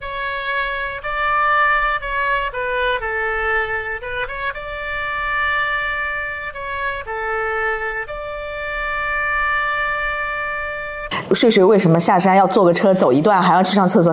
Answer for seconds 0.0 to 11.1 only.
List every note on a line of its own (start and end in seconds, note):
0.00 1.01 C#5
1.02 2.00 D5
2.00 2.51 C#5
2.53 3.00 B4
3.00 4.01 A4
4.01 4.26 B4
4.27 4.53 C#5
4.54 6.53 D5
6.53 7.04 C#5
7.06 8.06 A4
8.07 11.09 D5